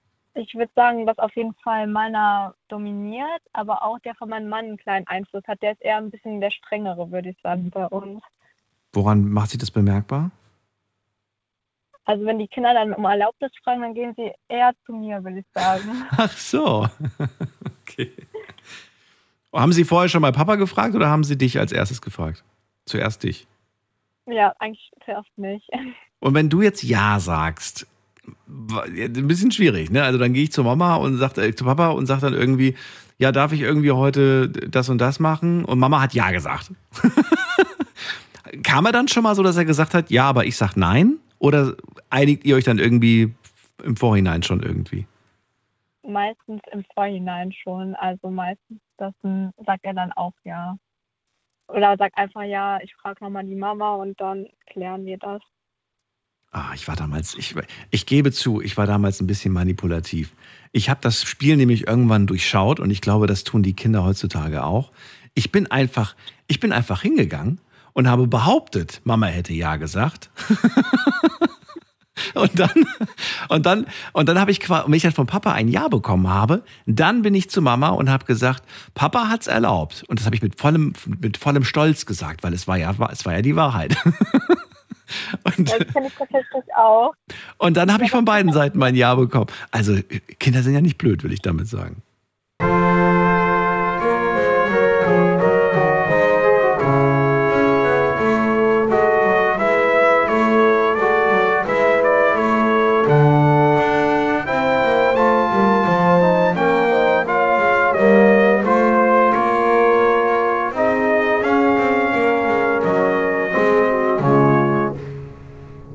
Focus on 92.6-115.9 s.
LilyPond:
<<
  \new Staff \with { instrumentName = "trumpet" } { \time 4/4 \tempo 4 = 86 c''2 cis''2 | dis''2 cis''2~ | cis''4 dis''4 e''4 cis''4 | d''4 e''8 d''8 cis''4 fis''4~ |
fis''4 g''4 a''2 | g''4 f''4 dis''4 c''4 | cis''2 dis''4 f''4~ | f''4 dis''2 cis''4 | }
  \new Staff \with { instrumentName = "horn" } { \time 4/4 a'2 ais'8 c''8 cis''4~ | cis''4 c''4 gis'2 | a'2 b'4 a'4~ | a'4 b'4 a'2~ |
a'4 c''4. ais'8 c''4 | ais'8 c''8 cis''2 c''4 | ais'2 gis'2 | ais'2 gis'8 fis'8 f'4 | }
  \new Staff \with { instrumentName = "trombone" } { \time 4/4 f'2. ais'8 gis'8 | ais'8 fis'8 dis'8 gis'16 fis'16 e'2~ | e'4 fis'4 e'2 | fis'4 e'2 d'4~ |
d'4 e'4 f'4. dis'8 | cis'8 dis'8 f'4 ais4 f'4~ | f'2 dis'4 cis'4~ | cis'2 c'4 gis4 | }
  \new Staff \with { instrumentName = "double bass" } { \time 4/4 f2 ais8 gis8 fis8 f8 | fis8 dis8 gis4 cis4 cis'8 b8 | a4 gis8 fis8 gis4 a4 | gis8 fis8 gis4 a4 d4 |
d'4 c'8 ais8 a8 g8 f4 | ais4. gis8 g4 a4 | ais2 c'4 cis'8 c'8 | ais8 gis8 fis4 gis4 cis4 | }
>>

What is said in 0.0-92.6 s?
Ich würde sagen, dass auf jeden Fall meiner dominiert, aber auch der von meinem Mann einen kleinen Einfluss hat. Der ist eher ein bisschen der strengere, würde ich sagen, bei uns. Woran macht sich das bemerkbar? Also wenn die Kinder dann um Erlaubnis fragen, dann gehen sie eher zu mir, würde ich sagen. Ach so. okay. Haben Sie vorher schon mal Papa gefragt oder haben Sie dich als erstes gefragt? Zuerst dich. Ja, eigentlich zuerst nicht. Und wenn du jetzt Ja sagst, ein bisschen schwierig, ne? Also dann gehe ich zur Mama und sag, äh, zu Papa und sag dann irgendwie, ja, darf ich irgendwie heute das und das machen? Und Mama hat Ja gesagt. Kam er dann schon mal so, dass er gesagt hat, ja, aber ich sag nein? Oder einigt ihr euch dann irgendwie im Vorhinein schon irgendwie? Meistens im Vorhinein schon. Also meistens das, sagt er dann auch ja. Oder sagt einfach ja, ich frage nochmal die Mama und dann klären wir das. Ah, ich war damals, ich, ich gebe zu, ich war damals ein bisschen manipulativ. Ich habe das Spiel nämlich irgendwann durchschaut und ich glaube, das tun die Kinder heutzutage auch. Ich bin einfach, ich bin einfach hingegangen und habe behauptet, Mama hätte ja gesagt. und dann, und dann, und dann habe ich, wenn ich dann von Papa ein Ja bekommen habe, dann bin ich zu Mama und habe gesagt, Papa hat's erlaubt. Und das habe ich mit vollem, mit vollem Stolz gesagt, weil es war ja, es war ja die Wahrheit. Und, Das finde ich tatsächlich auch. und dann habe ich von beiden Seiten mein Ja bekommen. Also Kinder sind ja nicht blöd, will ich damit sagen.